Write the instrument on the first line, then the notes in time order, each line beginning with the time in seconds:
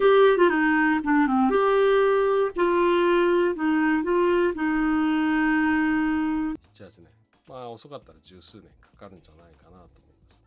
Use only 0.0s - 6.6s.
clarinet
0.00 G4
0.37 F4
0.49 D#4
1.03 D4
1.27 C4
1.49 G4
2.56 F4
3.55 D#4
4.03 F4
4.54 D#4